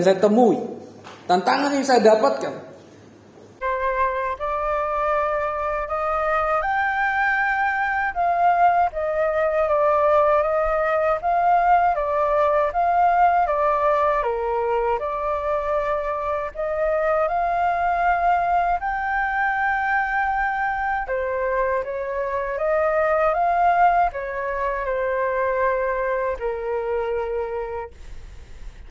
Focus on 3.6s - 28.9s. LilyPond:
\new Staff \with { instrumentName = "flute" } { \time 4/4 \tempo 4 = 79 c''4 d''2 dis''4 | g''2 f''4 dis''4 | d''4 dis''4 f''4 d''4 | f''4 d''4 ais'4 d''4~ |
d''4 dis''4 f''2 | g''2. c''4 | cis''4 dis''4 f''4 cis''4 | c''2 ais'2 | }